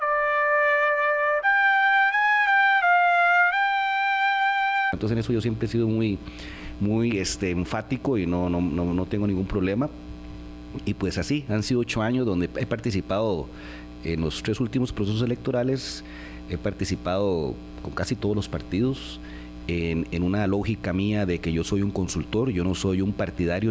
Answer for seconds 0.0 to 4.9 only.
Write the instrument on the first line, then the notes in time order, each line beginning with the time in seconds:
trumpet
0.00 D5
1.42 G5
2.12 G#5
2.46 G5
2.82 F5
3.52 G5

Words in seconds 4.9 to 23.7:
Entonces en eso yo siempre he sido muy, muy este, enfático y no, no, no, no tengo ningún problema. Y pues así, han sido ocho años donde he participado en los tres últimos procesos electorales, he participado con casi todos los partidos, en, una lógica mía de que yo soy un consultor, yo no soy un partidario